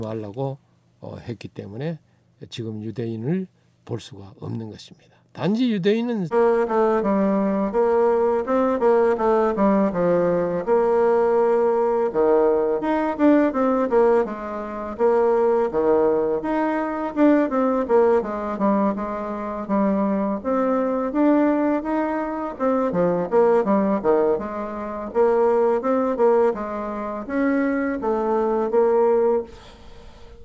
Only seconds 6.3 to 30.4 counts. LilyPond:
\new Staff \with { instrumentName = "bassoon" } { \time 4/4 \tempo 4 = 83 ais8 a8 g4 ais4 c'8 ais8 | a8 g8 f4 ais2 | dis4 dis'8 d'8 c'8 ais8 gis4 | ais4 dis4 dis'4 d'8 c'8 |
ais8 gis8 g8 gis4 g4 c'8~ | c'8 d'4 dis'4 c'8 f8 ais8 | g8 dis8 gis4 ais4 c'8 ais8 | gis4 cis'4 a4 ais4 | }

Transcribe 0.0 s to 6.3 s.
말라고 어, 했기 때문에 지금 유대인을 볼 수가 없는 것입니다. 단지 유대인은